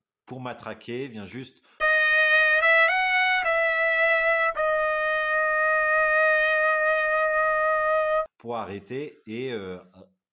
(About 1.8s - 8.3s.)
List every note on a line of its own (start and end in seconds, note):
1.80 2.61 D#5
2.61 2.88 E5
2.88 3.43 F#5
3.44 4.54 E5
4.55 8.26 D#5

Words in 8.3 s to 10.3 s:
pour arrêter et euh,